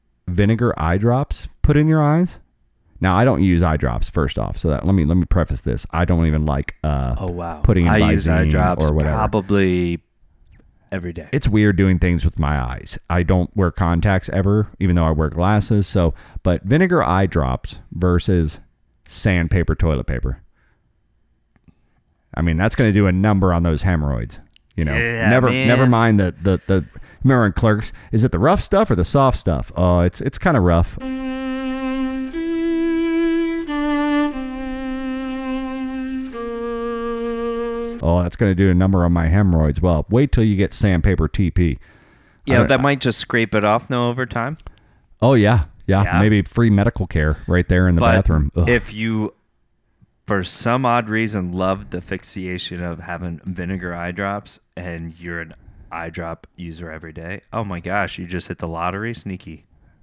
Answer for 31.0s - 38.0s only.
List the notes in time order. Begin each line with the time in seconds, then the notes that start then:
31.00 C4
32.33 E4
33.67 D4
34.32 C4
36.33 A#3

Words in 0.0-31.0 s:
vinegar eye drops put in your eyes? Now, I don't use eye drops. First off, so that let me let me preface this: I don't even like uh, Oh wow. putting in I use eye drops or whatever. probably every day. it's weird doing things with my eyes. I don't wear contacts ever, even though I wear glasses. So, but vinegar eye drops versus sandpaper toilet paper. I mean, that's going to do a number on those hemorrhoids. You know, Yeah, never, man. never mind the the the. Remember in Clerks, is it the rough stuff or the soft stuff? Oh, it's it's kind of rough.